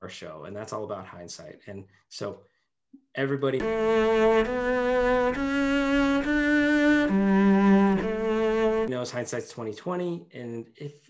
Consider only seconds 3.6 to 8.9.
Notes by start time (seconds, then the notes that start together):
3.60 A3
4.45 B3
5.35 C#4
6.24 D4
7.09 G3
8.01 A3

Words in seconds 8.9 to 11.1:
knows hindsight's 2020 and if